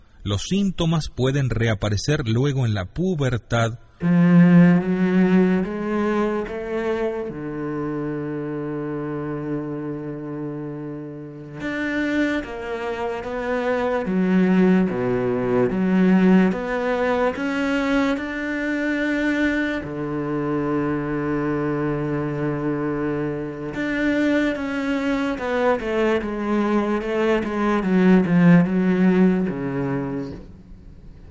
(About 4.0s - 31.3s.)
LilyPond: \new Staff \with { instrumentName = "cello" } { \time 4/4 \tempo 4 = 73 f4 fis4 gis4 a4 | d1~ | d4~ d16 d'4 ais4 b8.~ | b16 fis4 b,4 fis4 b8.~ |
b16 cis'4 d'2 d8.~ | d1 | d'4 cis'4 b8 a8 gis4 | a8 gis8 fis8 f8 fis4 cis4 | }